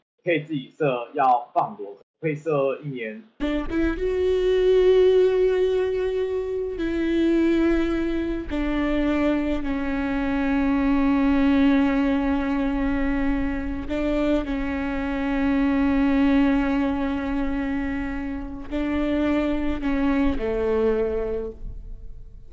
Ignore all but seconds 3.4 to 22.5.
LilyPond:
\new Staff \with { instrumentName = "viola" } { \time 4/4 \tempo 4 = 106 d'8 e'8 fis'2.~ | fis'2 e'2~ | e'4 d'2 cis'4~ | cis'1~ |
cis'2~ cis'8 d'4 cis'8~ | cis'1~ | cis'2. d'4~ | d'4 cis'4 a2 | }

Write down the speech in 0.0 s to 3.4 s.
可以自己设要放多少，可以设一年